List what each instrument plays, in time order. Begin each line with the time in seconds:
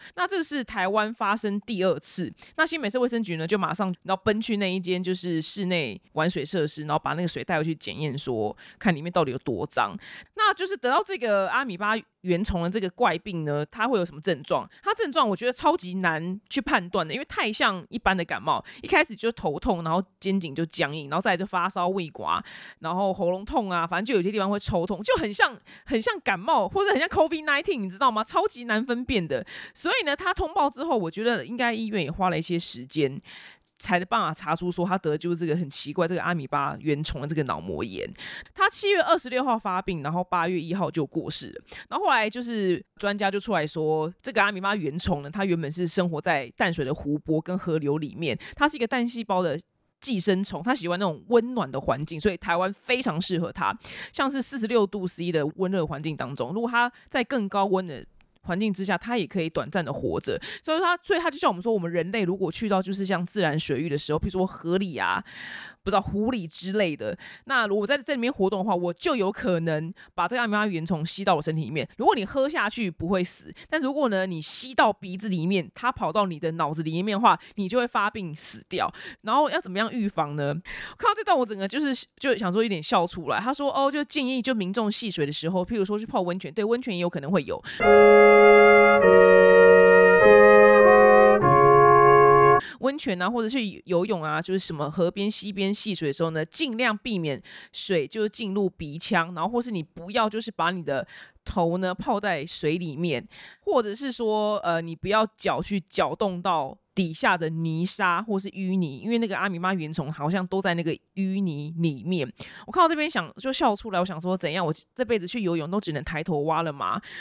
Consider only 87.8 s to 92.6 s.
87.80 tuba G#3, trombone G#4, horn C#5, trumpet F5
89.00 tuba F#3, trombone A#4, trumpet D#5
90.18 tuba G#3, trombone G#4, horn C5
90.83 trombone F#4
91.40 tuba C#3, trombone F4, horn G#4, trumpet C#5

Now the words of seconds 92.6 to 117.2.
温泉啊，或者去游泳啊，就是什么河边、溪边戏水的时候呢，尽量避免水就是进入鼻腔，然后或是你不要就是。把你的头呢泡在水里面，或者是说，呃，你不要脚去搅动到底下的泥沙或是淤泥，因为那个阿米巴原虫好像都在那个淤泥里面。我看到这边想就笑出来，我想说怎样？我这辈子去游泳都只能抬头蛙了吗？